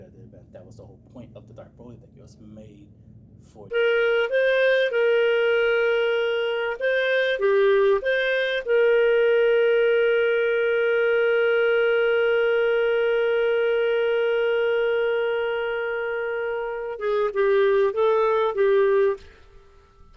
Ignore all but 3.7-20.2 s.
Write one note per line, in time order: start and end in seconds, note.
3.70 4.29 A#4
4.29 4.91 C5
4.91 6.76 A#4
6.79 7.39 C5
7.39 8.01 G4
8.01 8.63 C5
8.65 16.99 A#4
16.99 17.30 G#4
17.33 17.93 G4
17.93 18.55 A4
18.55 19.16 G4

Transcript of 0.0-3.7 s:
at the event. That was the whole point of the Dark Broly deck. It was made for